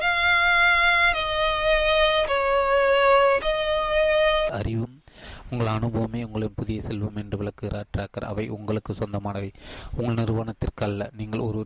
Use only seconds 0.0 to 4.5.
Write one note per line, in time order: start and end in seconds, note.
0.00 1.13 F5
1.13 2.26 D#5
2.27 3.40 C#5
3.42 4.49 D#5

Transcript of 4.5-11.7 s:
அறிவும் உங்கள் அனுபவமே உங்களின் புதிய செல்வம் என்று விளக்குகிறார் டிராக்கர் அவை உங்களுக்கு சொந்தமானவை. உங்கள் நிறுவனத்திற்கு அல்ல நீங்கள் ஒரு